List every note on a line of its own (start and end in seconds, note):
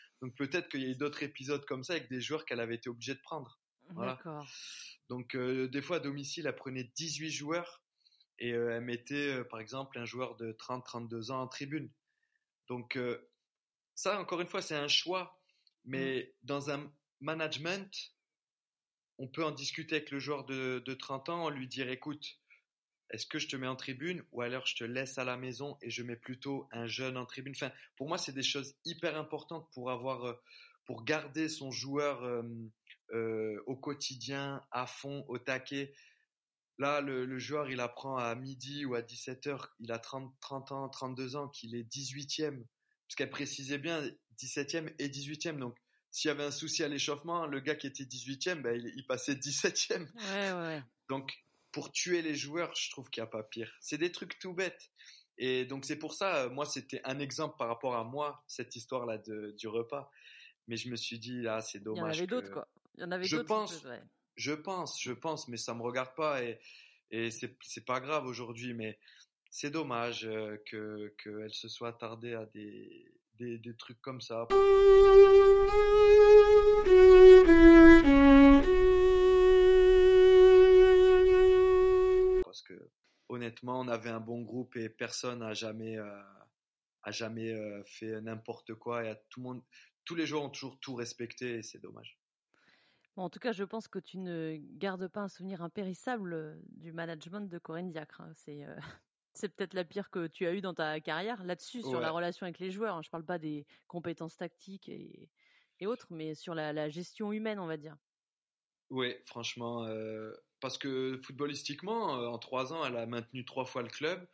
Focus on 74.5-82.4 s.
74.50 75.67 G4
75.67 76.85 G#4
76.85 77.44 F#4
77.45 78.03 E4
78.03 78.62 C#4
78.62 82.43 F#4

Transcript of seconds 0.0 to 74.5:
Donc peut-être qu'il y a eu d'autres épisodes comme ça avec des joueurs qu'elle avait été obligée de prendre. Voilà. D'accord. Donc euh, des fois à domicile, elle prenait 18 joueurs et euh, elle mettait euh, par exemple un joueur de 30-32 ans en tribune. Donc euh, ça, encore une fois, c'est un choix. Mais mmh. dans un management, on peut en discuter avec le joueur de, de 30 ans, lui dire écoute, est-ce que je te mets en tribune ou alors je te laisse à la maison et je mets plutôt un jeune en tribune? Enfin, pour moi, c'est des choses hyper importantes pour avoir, euh, pour garder son joueur euh, au quotidien, à fond, au taquet. Là, le, joueur, il apprend à midi ou à 17h, il a 30, 30 ans, 32 ans, qu'il est 18e. Parce qu'elle précisait bien 17e et 18e. Donc, s'il y avait un souci à l'échauffement, le gars qui était 18e, ben, il, il passait 17e. Ouais, ouais. Donc, pour tuer les joueurs, je trouve qu'il n'y a pas pire. C'est des trucs tout bêtes. Et donc, c'est pour ça, moi, c'était un exemple par rapport à moi, cette histoire-là du repas. Mais je me suis dit, là, c'est dommage. Il y en avait d'autres, quoi. Il y en avait je pense, je pense, je pense, mais ça me regarde pas et, et c'est, pas grave aujourd'hui, mais c'est dommage euh, que, qu'elle se soit attardée à des, des, des, trucs comme ça